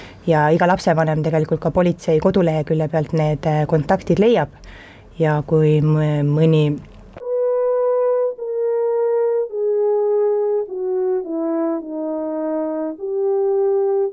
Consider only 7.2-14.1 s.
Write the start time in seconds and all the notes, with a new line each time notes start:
7.20 B4
8.37 A#4
9.49 G#4
10.68 F#4
11.24 E4
11.80 D#4
12.98 G4